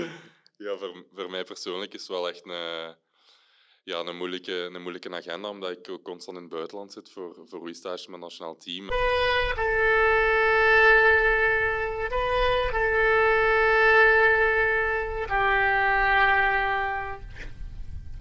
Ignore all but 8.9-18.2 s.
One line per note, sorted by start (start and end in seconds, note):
8.90 9.54 B4
9.56 12.10 A4
12.10 12.72 B4
12.72 15.27 A4
15.29 17.20 G4